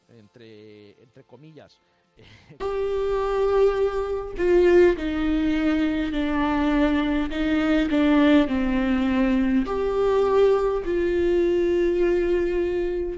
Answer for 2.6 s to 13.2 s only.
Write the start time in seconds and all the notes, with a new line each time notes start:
2.60 G4
4.37 F4
4.96 D#4
6.12 D4
7.30 D#4
7.90 D4
8.47 C4
9.65 G4
10.84 F4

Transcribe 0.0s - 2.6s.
entre, entre comillas, eh,